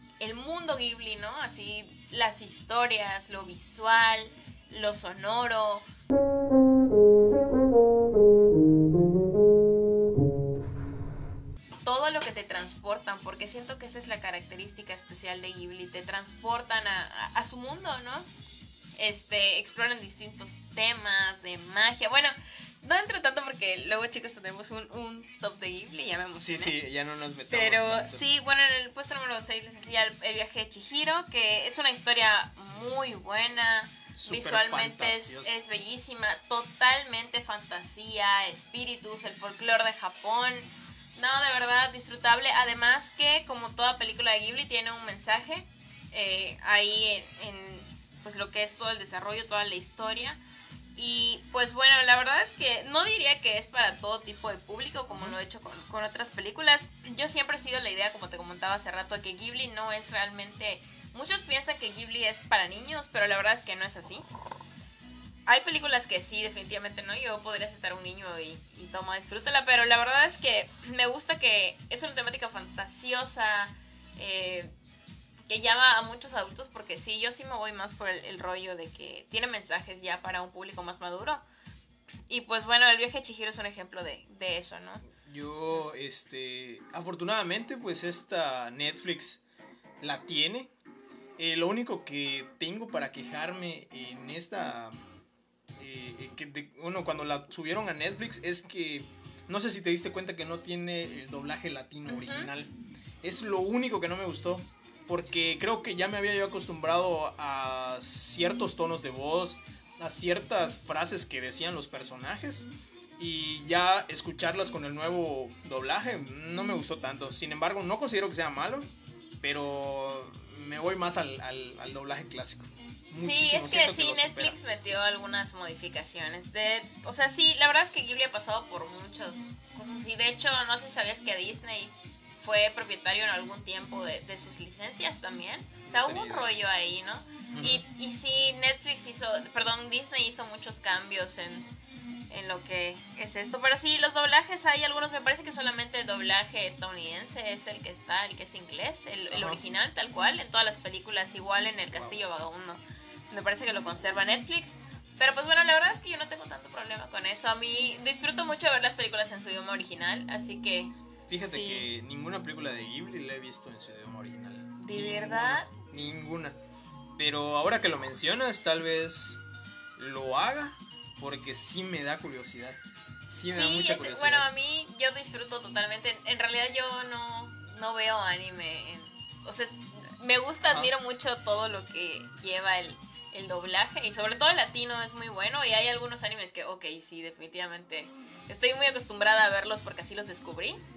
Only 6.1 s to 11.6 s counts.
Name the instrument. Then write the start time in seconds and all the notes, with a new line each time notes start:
tuba
6.10 C#4
6.49 C4
6.90 G#3
7.31 C#4
7.52 C4
7.71 A#3
8.12 G#3
8.51 D#3
8.93 F3
9.12 F#3
9.32 G#3
10.16 C#3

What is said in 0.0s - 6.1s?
el mundo Ghibli, ¿no? Así las historias, lo visual, lo sonoro,